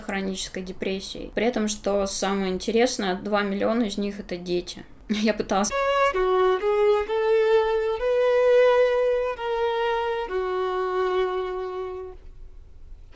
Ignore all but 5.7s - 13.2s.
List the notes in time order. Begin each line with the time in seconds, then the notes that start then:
5.70 C#5
6.13 F#4
6.60 G#4
7.07 A4
7.99 B4
9.36 A#4
10.28 F#4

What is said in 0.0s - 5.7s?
хронической депрессией. При этом, что самое интересное, 2 миллиона из них– это дети. Я пыталась